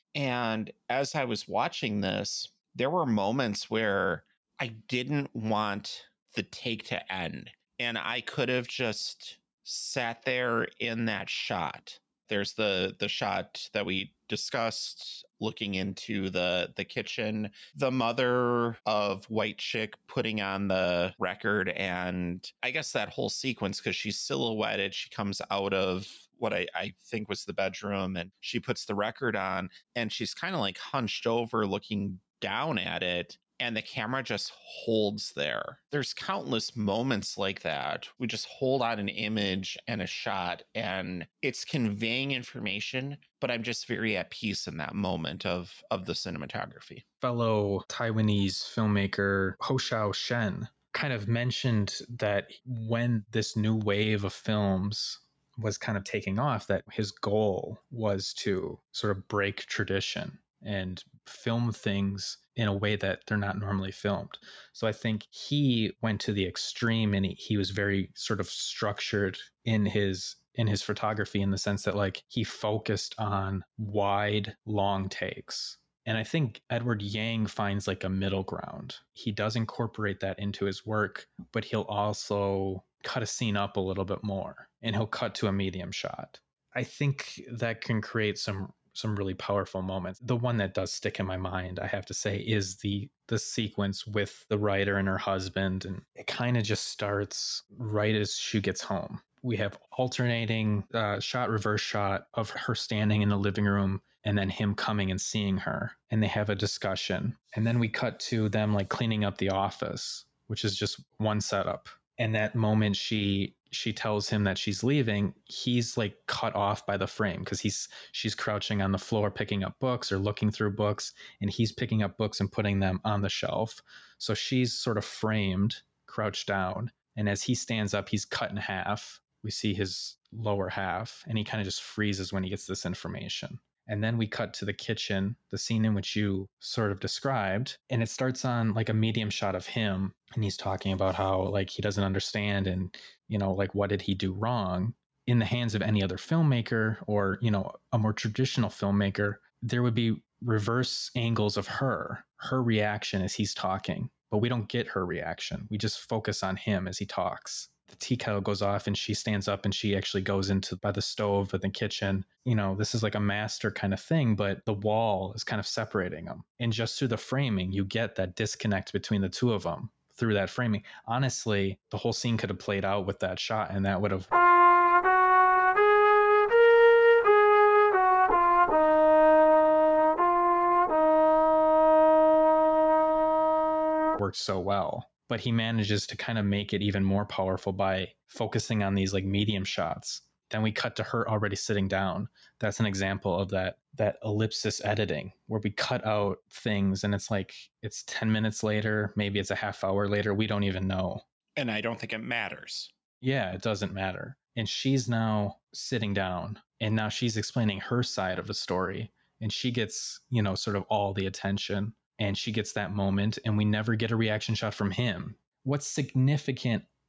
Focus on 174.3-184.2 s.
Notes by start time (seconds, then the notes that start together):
174.32 F4
175.03 F#4
175.75 G#4
176.49 A#4
177.24 G#4
177.93 F#4
178.31 F4
178.70 D#4
180.17 F4
180.89 D#4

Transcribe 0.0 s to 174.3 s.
And as I was watching this, there were moments where I didn't want the take to end. And I could have just sat there in that shot. There's the the shot that we discussed looking into the the kitchen. The mother of white chick putting on the record and i guess that whole sequence because she's silhouetted. She comes out of what I, I think was the bedroom and she puts the record on and she's kind of like hunched over looking down at it and the camera just holds there. There's countless moments like that. We just hold on an image and a shot and it's conveying information, but I'm just very at peace in that moment of of the cinematography. Fellow Taiwanese filmmaker Hou Hsiao-hsien kind of mentioned that when this new wave of films was kind of taking off that his goal was to sort of break tradition and film things in a way that they're not normally filmed. So I think he went to the extreme and he, he was very sort of structured in his in his photography in the sense that like he focused on wide long takes. And I think Edward Yang finds like a middle ground. He does incorporate that into his work, but he'll also cut a scene up a little bit more and he'll cut to a medium shot. I think that can create some some really powerful moments. The one that does stick in my mind, I have to say, is the the sequence with the writer and her husband and it kind of just starts right as she gets home we have alternating uh, shot, reverse shot of her standing in the living room and then him coming and seeing her. And they have a discussion. And then we cut to them like cleaning up the office, which is just one setup. And that moment she she tells him that she's leaving, he's like cut off by the frame because he's she's crouching on the floor picking up books or looking through books, and he's picking up books and putting them on the shelf. So she's sort of framed, crouched down, and as he stands up, he's cut in half. We see his lower half, and he kind of just freezes when he gets this information. And then we cut to the kitchen, the scene in which you sort of described. And it starts on like a medium shot of him. And he's talking about how like he doesn't understand and, you know, like what did he do wrong? In the hands of any other filmmaker or, you know, a more traditional filmmaker, there would be reverse angles of her, her reaction as he's talking. But we don't get her reaction. We just focus on him as he talks the tea kettle goes off and she stands up and she actually goes into by the stove in the kitchen. You know, this is like a master kind of thing, but the wall is kind of separating them. And just through the framing, you get that disconnect between the two of them through that framing. Honestly, the whole scene could have played out with that shot and that would have